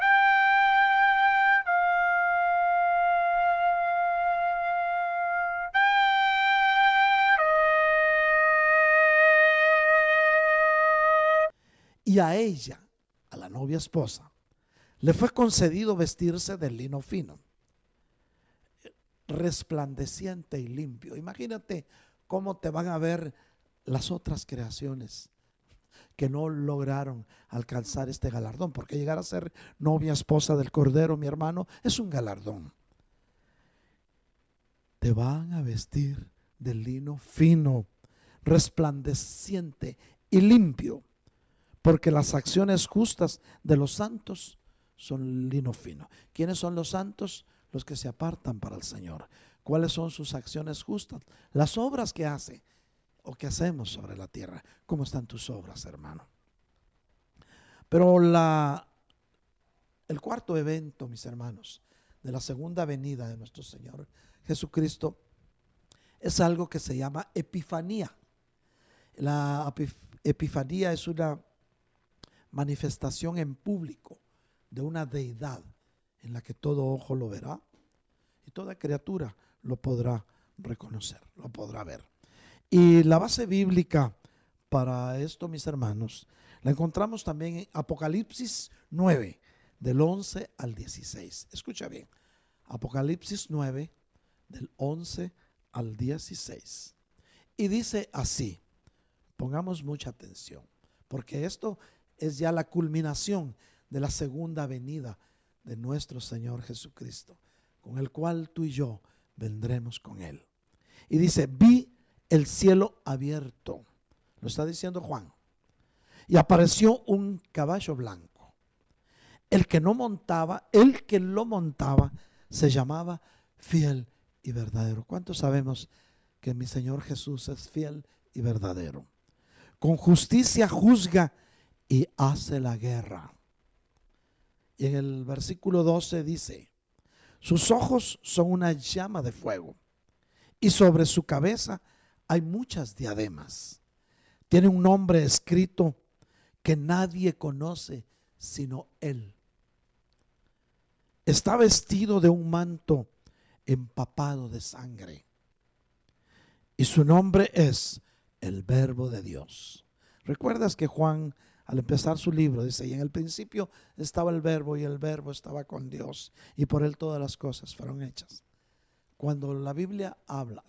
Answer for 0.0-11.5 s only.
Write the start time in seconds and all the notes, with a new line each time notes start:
0.00 G5
1.64 F5
5.73 G5
7.37 D#5